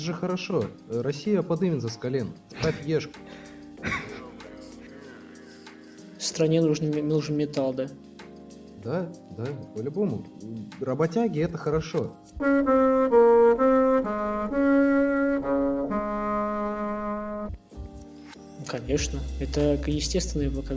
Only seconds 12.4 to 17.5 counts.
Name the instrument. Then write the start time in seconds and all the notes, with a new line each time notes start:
bassoon
12.40 C#4
12.65 C4
13.10 A#3
13.56 C4
14.03 G#3
14.49 C#4
15.40 C#3
15.89 G#3